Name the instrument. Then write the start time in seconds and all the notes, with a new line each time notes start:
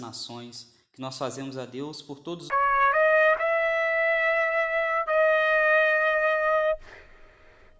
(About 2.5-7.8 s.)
trumpet
2.50 C#5
2.92 D#5
3.39 E5
5.06 D#5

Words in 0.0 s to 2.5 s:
nações, que nós fazemos a Deus por todos